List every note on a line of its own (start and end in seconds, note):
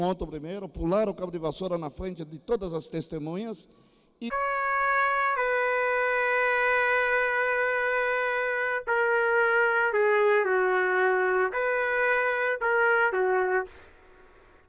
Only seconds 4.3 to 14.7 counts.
4.30 5.36 C#5
5.36 8.84 B4
8.87 9.93 A#4
9.93 10.45 G#4
10.45 11.52 F#4
11.52 12.59 B4
12.61 13.12 A#4
13.12 13.66 F#4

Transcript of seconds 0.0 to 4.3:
o outro primeiro, pularam o cabo de vassoura na frente de todas as testemunhas e